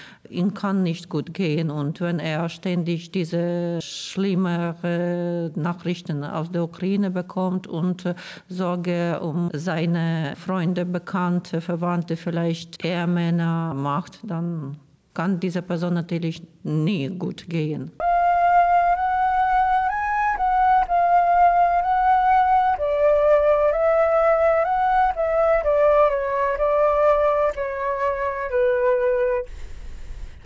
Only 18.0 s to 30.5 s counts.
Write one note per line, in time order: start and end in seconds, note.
18.00 18.95 F5
18.95 19.88 F#5
19.88 20.36 G#5
20.36 20.84 F#5
20.87 21.81 F5
21.81 22.77 F#5
22.77 23.72 D5
23.72 24.64 E5
24.64 25.12 F#5
25.15 25.63 E5
25.63 26.10 D5
26.10 26.57 C#5
26.57 27.52 D5
27.55 28.50 C#5
28.50 29.45 B4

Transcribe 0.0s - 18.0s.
ihm kann nicht gut gehen. Und wenn er ständig diese schlimmeren Nachrichten aus der Ukraine bekommt und äh, Sorge um seine Freunde, Bekannte, Verwandte, vielleicht Ehemänner macht, dann kann dieser Person natürlich nie gut gehen.